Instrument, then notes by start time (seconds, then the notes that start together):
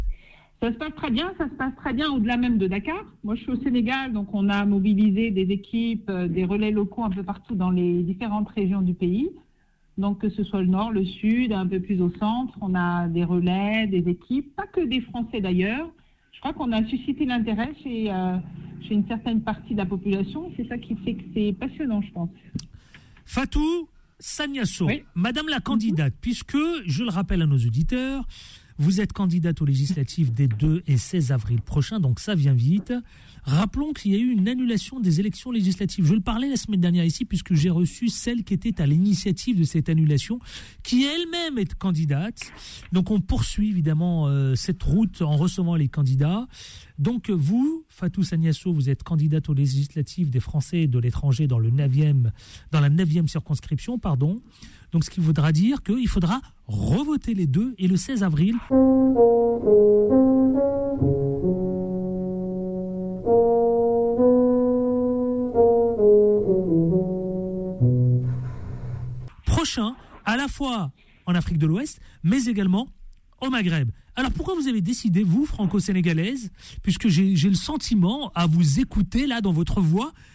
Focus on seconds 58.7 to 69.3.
tuba
58.70 C4
59.15 A#3
59.64 G#3
60.09 C4
60.54 C#4
61.00 C#3
61.42 F#3
63.26 A#3
64.17 B3
65.54 A#3
65.97 G#3
66.46 F#3
66.67 E3
66.89 F#3
67.79 B2